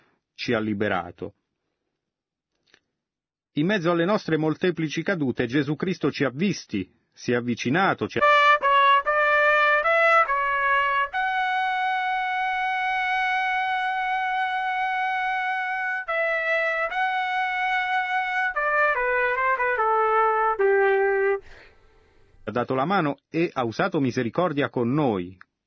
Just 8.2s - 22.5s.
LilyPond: \new Staff \with { instrumentName = "trumpet" } { \time 4/4 \tempo 4 = 145 d''4 cis''4 d''2 | e''4 cis''2 fis''4~ | fis''1~ | fis''1~ |
fis''2. e''4~ | e''4 fis''2.~ | fis''4 d''4 b'4 c''8 b'8 | a'2 g'2 | }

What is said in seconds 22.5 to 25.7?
ha dato la mano e ha usato misericordia con noi,